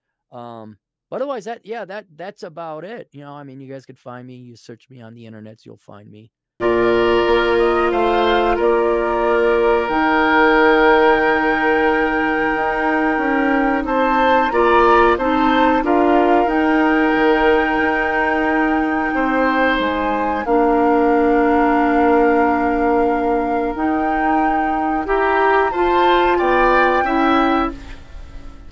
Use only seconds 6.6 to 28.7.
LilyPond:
<<
  \new Staff \with { instrumentName = "flute" } { \time 4/4 \tempo 4 = 91 d''4. dis''8 f''4 d''4~ | d''4 g''2.~ | g''2. a''4 | ais''4 a''4 f''4 g''4~ |
g''1 | gis''4 f''2.~ | f''2 g''2 | ais''4 a''4 g''2 | }
  \new Staff \with { instrumentName = "oboe" } { \time 4/4 ais'2 c''4 ais'4~ | ais'1~ | ais'2. c''4 | d''4 c''4 ais'2~ |
ais'2. c''4~ | c''4 ais'2.~ | ais'1 | g'4 c''4 d''4 e''4 | }
  \new Staff \with { instrumentName = "clarinet" } { \time 4/4 f'1~ | f'4 dis'2.~ | dis'1 | f'4 dis'4 f'4 dis'4~ |
dis'1~ | dis'4 d'2.~ | d'2 dis'2 | g'4 f'2 e'4 | }
  \new Staff \with { instrumentName = "bassoon" } { \time 4/4 ais,4 ais4 a4 ais4~ | ais4 dis2.~ | dis4 dis'4 cis'4 c'4 | ais4 c'4 d'4 dis'4 |
dis4 dis'2 c'4 | gis4 ais2.~ | ais2 dis'2 | e'4 f'4 b4 cis'4 | }
>>